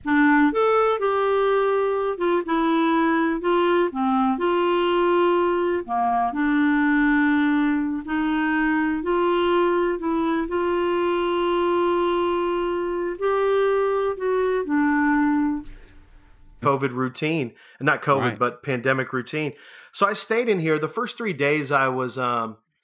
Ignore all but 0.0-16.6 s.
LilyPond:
\new Staff \with { instrumentName = "clarinet" } { \time 4/4 \tempo 4 = 123 d'4 a'4 g'2~ | g'8 f'8 e'2 f'4 | c'4 f'2. | ais4 d'2.~ |
d'8 dis'2 f'4.~ | f'8 e'4 f'2~ f'8~ | f'2. g'4~ | g'4 fis'4 d'2 | }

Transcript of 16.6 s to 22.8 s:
COVID routine, not COVID, Right. but pandemic routine. So I stayed in here. The first three days, I was, um,